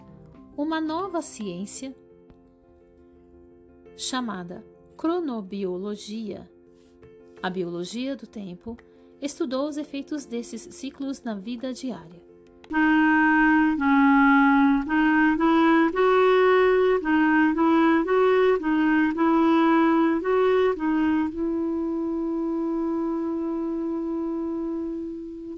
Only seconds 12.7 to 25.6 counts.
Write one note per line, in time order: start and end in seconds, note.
12.70 13.76 D#4
13.76 14.83 C#4
14.85 15.36 D#4
15.36 15.90 E4
15.92 17.00 F#4
17.01 17.54 D#4
17.54 18.04 E4
18.04 18.57 F#4
18.59 19.12 D#4
19.14 20.20 E4
20.20 20.74 F#4
20.75 21.29 D#4
21.29 25.57 E4